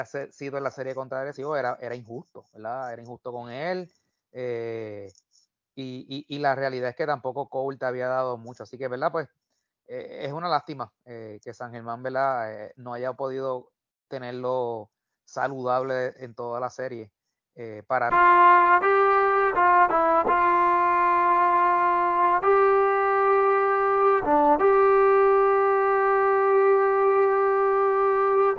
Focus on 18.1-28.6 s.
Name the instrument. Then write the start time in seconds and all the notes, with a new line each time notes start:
trombone
18.10 F4
18.81 G4
19.55 F4
19.89 E4
20.27 F4
22.42 G4
24.24 D4
24.59 G4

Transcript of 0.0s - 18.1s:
sido en la serie contra Agresivo era, era injusto, ¿verdad? Era injusto con él. Eh, y, la realidad es que tampoco Cole te había dado mucho. Así que, ¿verdad? Pues eh, es una lástima eh, que San Germán, ¿verdad? no haya podido tenerlo saludable en toda la serie para